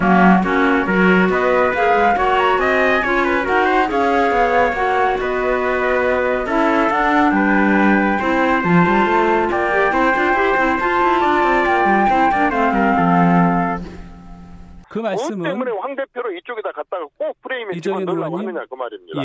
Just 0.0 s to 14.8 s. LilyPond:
<<
  \new Staff \with { instrumentName = "flute" } { \time 4/4 \tempo 4 = 139 fis'4 cis''2 dis''4 | f''4 fis''8 ais''8 gis''2 | fis''4 f''2 fis''4 | dis''2. e''4 |
fis''4 g''2. | a''2 g''2~ | g''4 a''2 g''4~ | g''4 f''2. | }
  \new Staff \with { instrumentName = "trumpet" } { \time 4/4 cis'4 fis'4 ais'4 b'4~ | b'4 cis''4 dis''4 cis''8 b'8 | ais'8 c''8 cis''2. | b'2. a'4~ |
a'4 b'2 c''4~ | c''2 d''4 c''4~ | c''2 d''2 | c''8 d''8 c''8 ais'8 a'2 | }
  \new Staff \with { instrumentName = "clarinet" } { \time 4/4 ais4 cis'4 fis'2 | gis'4 fis'2 f'4 | fis'4 gis'2 fis'4~ | fis'2. e'4 |
d'2. e'4 | f'2~ f'8 g'8 e'8 f'8 | g'8 e'8 f'2. | e'8 d'8 c'2. | }
  \new Staff \with { instrumentName = "cello" } { \time 4/4 fis4 ais4 fis4 b4 | ais8 gis8 ais4 c'4 cis'4 | dis'4 cis'4 b4 ais4 | b2. cis'4 |
d'4 g2 c'4 | f8 g8 a4 ais4 c'8 d'8 | e'8 c'8 f'8 e'8 d'8 c'8 ais8 g8 | c'8 ais8 a8 g8 f2 | }
>>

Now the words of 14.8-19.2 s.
그 말씀은 때문에 황 대표를 이쪽에다 갖다가 꼭 프레임에 집어넣으려고 하느냐 그 말입니다.